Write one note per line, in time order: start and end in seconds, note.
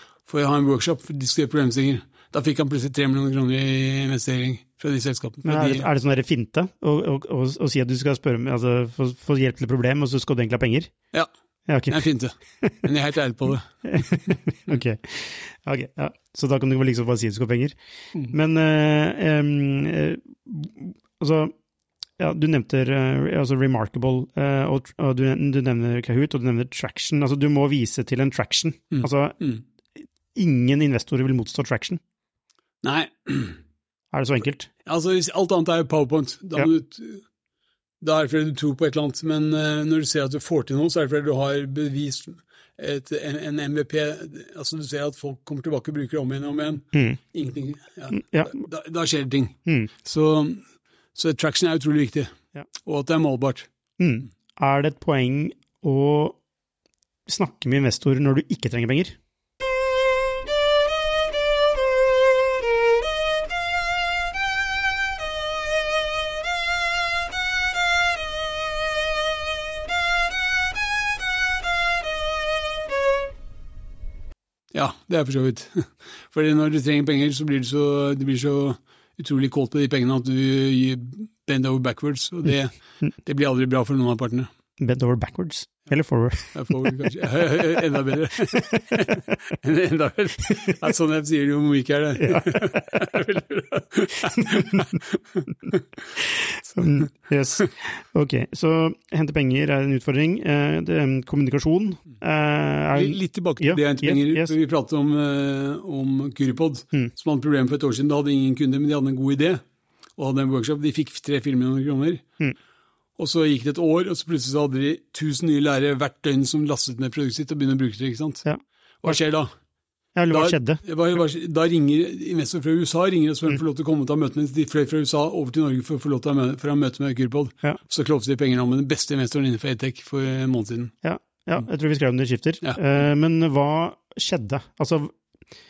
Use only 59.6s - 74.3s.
59.60 60.45 C5
60.47 60.87 D5
60.87 61.30 D#5
61.32 61.75 D5
61.75 62.61 C5
62.61 63.02 A#4
63.02 63.45 D#5
63.49 64.33 F5
64.33 65.18 G5
65.18 66.43 D#5
66.43 67.29 F5
67.31 67.74 F#5
67.74 68.16 F5
68.16 69.87 D#5
69.88 70.30 F5
70.30 70.73 F#5
70.75 71.18 G#5
71.19 71.62 F#5
71.62 72.02 F5
72.02 72.88 D#5
72.88 73.31 C#5